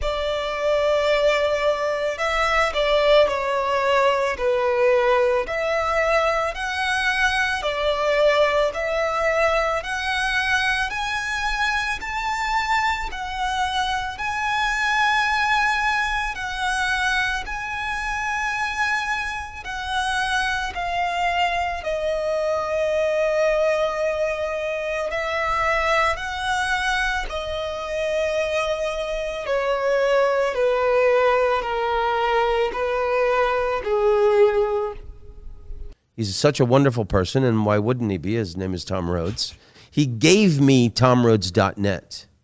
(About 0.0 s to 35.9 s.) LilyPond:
\new Staff \with { instrumentName = "violin" } { \time 4/4 \tempo 4 = 55 d''2 e''8 d''8 cis''4 | b'4 e''4 fis''4 d''4 | e''4 fis''4 gis''4 a''4 | fis''4 gis''2 fis''4 |
gis''2 fis''4 f''4 | dis''2. e''4 | fis''4 dis''2 cis''4 | b'4 ais'4 b'4 gis'4 | }